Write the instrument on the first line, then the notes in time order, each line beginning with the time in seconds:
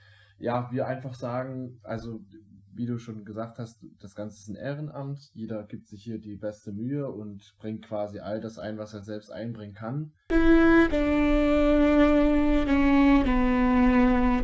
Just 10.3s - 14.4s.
viola
10.30 E4
10.90 D4
12.66 C#4
13.25 B3